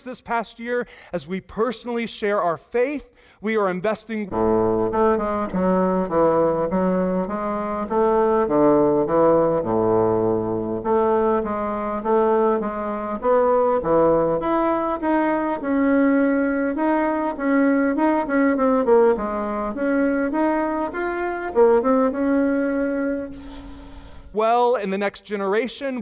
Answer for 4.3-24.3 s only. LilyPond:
\new Staff \with { instrumentName = "bassoon" } { \time 4/4 \tempo 4 = 101 a,4 a8 gis8 fis4 e4 | fis4 gis4 a4 d4 | e4 a,2 a4 | gis4 a4 gis4 b4 |
e4 e'4 dis'4 cis'4~ | cis'4 dis'4 cis'4 dis'8 cis'8 | c'8 ais8 gis4 cis'4 dis'4 | f'4 ais8 c'8 cis'2 | }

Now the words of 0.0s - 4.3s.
this past year as we personally share our faith. We are investing